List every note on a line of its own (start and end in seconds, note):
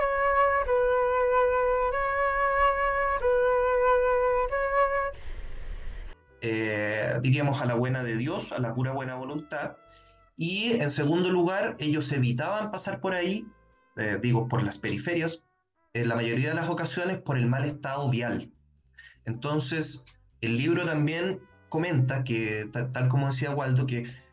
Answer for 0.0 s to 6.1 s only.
0.00 0.64 C#5
0.66 1.91 B4
1.91 3.19 C#5
3.20 4.48 B4
4.49 5.13 C#5